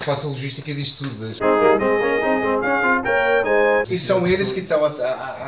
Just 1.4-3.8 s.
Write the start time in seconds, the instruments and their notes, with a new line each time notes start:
1.40 tuba G#3, trombone C4, horn D#4, trumpet G#4
1.58 tuba G3, trombone A#3
1.78 tuba G#3, trombone C4, horn G#4, trumpet D#5
2.01 tuba A#3, trombone C#4
2.21 tuba C4, trombone D#4
2.41 tuba G#3, trombone C4
2.61 tuba C#4, trombone C#4, trumpet F5
2.82 tuba C4, trombone F4
3.04 tuba A#3, trombone A#4, horn C#5, trumpet G5
3.43 tuba G#3, trombone D#4, horn C5, trumpet G#5